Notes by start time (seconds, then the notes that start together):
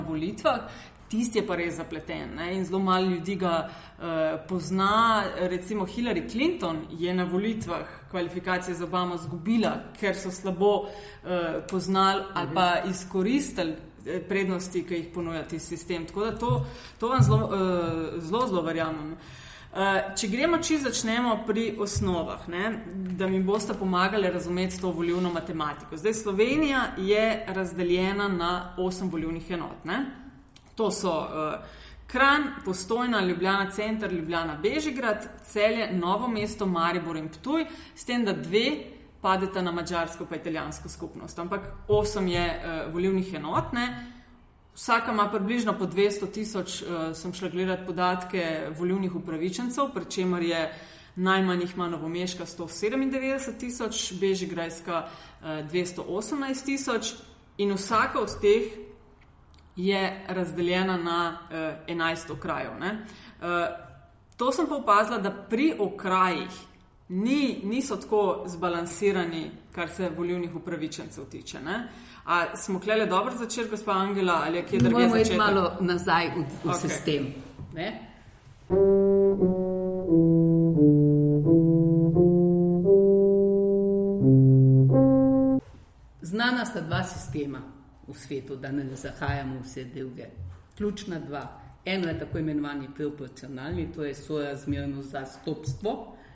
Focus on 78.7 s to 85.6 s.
78.70 G3
79.40 F#3
80.07 E3
80.75 D3
81.45 E3
82.15 F3
82.83 G3
84.20 C3
84.91 C4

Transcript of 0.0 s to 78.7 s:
volitvah, tisti je pa res zapleten. Ne? In zelo malo ljudi ga uh, pozna. Recimo Hillary Clinton je na volitvah kvalifikacije za Obama zgubila, ker so slabo uh, poznali ali pa izkoristili eh, prednosti, ki jih ponuja ti sistem. Tako da to, to vam zelo, uh, zelo, zelo verjamem. Uh, če gremo, če začnemo pri osnovah, ne, da mi boste pomagali razumeti to volivno matematiko. Zdaj, Slovenija je razdeljena na osem volivnih enot. Ne. To so uh, Kran, Postojna, Ljubljana, Center, Ljubljana, Bežigrad, Celje, Novo mesto, Maribor in Ptuj, s tem, da dve padeta na mačarsko pa italijansko skupnost. Ampak osem je uh, volivnih enot. Ne. Vsaka ima približno po 200 tisoč, uh, sem šla gledati podatke volivnih upravičencev, pri čemer je najmanj jih ima Novomeška 197 tisoč, Bežigrajska uh, 218 tisoč in vsaka od teh je razdeljena na uh, 11 okrajev. Uh, to sem pa opazila, da pri okrajih ni, niso tako zbalansirani, kar se volivnih upravičencev tiče. Ne? A smo klele dobro začeli, gospa Angela, ali je kje drugje Moramo iti malo nazaj v, v okay. sistem. Ne?